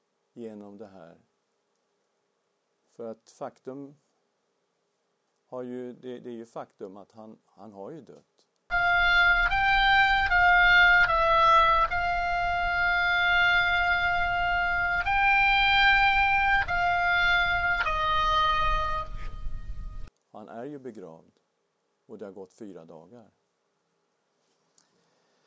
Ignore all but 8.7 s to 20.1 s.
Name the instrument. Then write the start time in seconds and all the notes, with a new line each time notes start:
oboe
8.70 F5
9.50 G5
10.30 F5
11.07 E5
11.90 F5
15.05 G5
16.67 F5
17.85 D#5